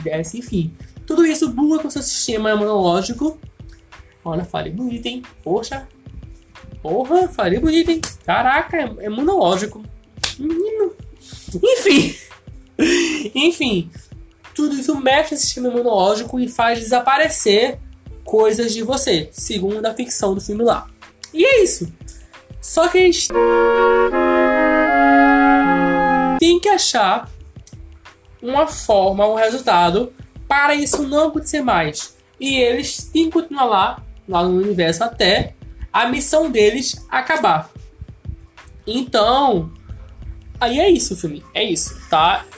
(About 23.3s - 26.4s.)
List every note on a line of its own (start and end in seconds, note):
23.30 24.09 A#3
23.30 23.68 F4
23.30 24.10 A#4
23.30 24.09 C#5
23.73 24.10 F#4
24.09 24.86 C4
24.09 24.49 F4
24.09 26.39 G#4
24.09 24.86 D#5
24.52 24.89 D#4
24.86 25.63 C#4
24.86 26.03 C#4
24.86 25.24 F5
25.24 25.62 F#5
25.62 26.39 F3
25.62 26.39 G#5
26.03 26.39 C4